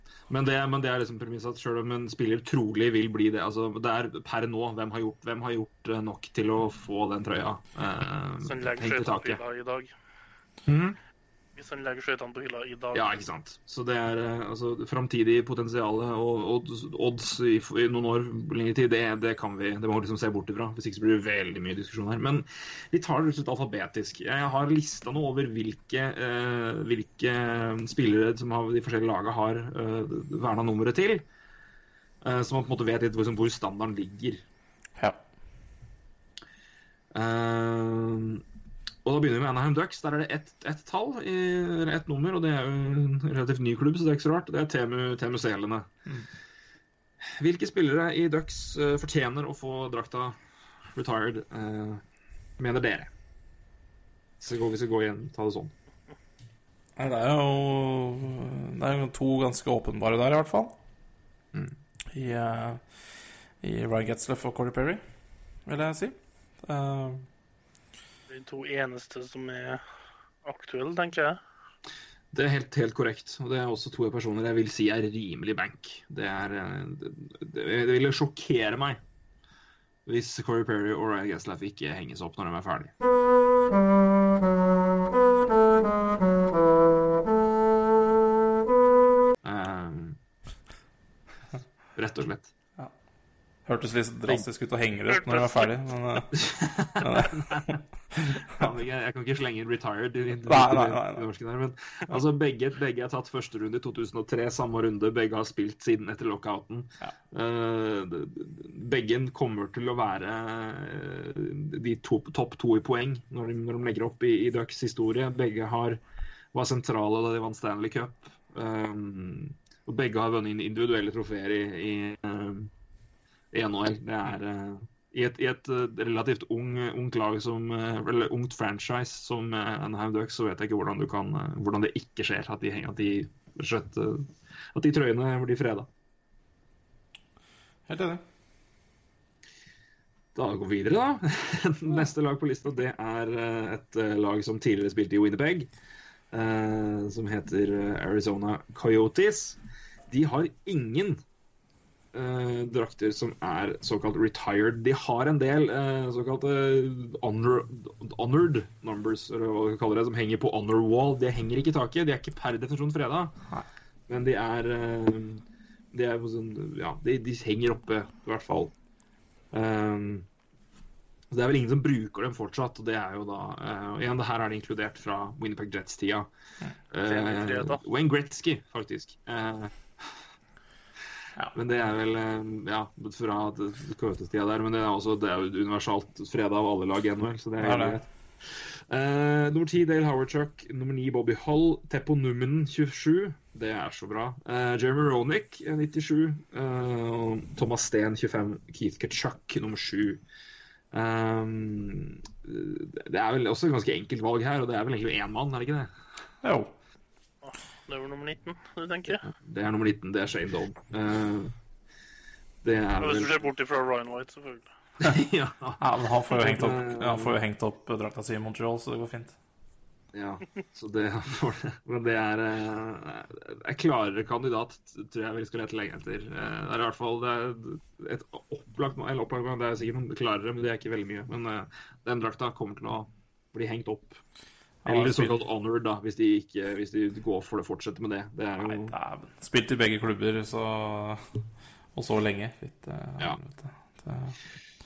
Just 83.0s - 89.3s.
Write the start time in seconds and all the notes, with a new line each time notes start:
83.00 B3
83.70 G3
84.40 F#3
85.11 B3
85.48 A3
85.82 G#3
86.19 F#3
86.51 E3
87.25 A3
88.65 B3